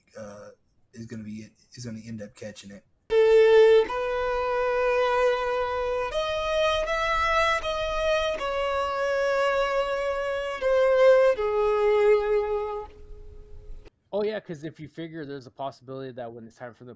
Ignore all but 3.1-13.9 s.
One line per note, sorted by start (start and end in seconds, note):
3.10 3.85 A4
3.88 6.11 B4
6.11 6.86 D#5
6.86 7.61 E5
7.62 8.37 D#5
8.38 10.61 C#5
10.61 11.35 C5
11.35 12.85 G#4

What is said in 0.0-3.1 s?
uh, is gonna be is gonna end up catching it.